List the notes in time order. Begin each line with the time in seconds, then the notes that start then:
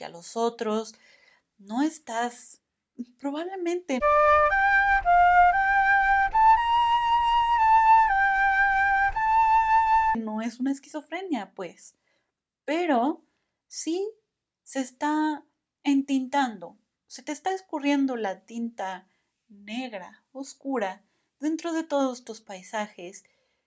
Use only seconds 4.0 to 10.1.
4.00 D5
4.50 G5
5.04 F5
5.52 G5
6.32 A5
6.56 A#5
7.59 A5
8.08 G5
9.14 A5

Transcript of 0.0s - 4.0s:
que a los otros, no estás, probablemente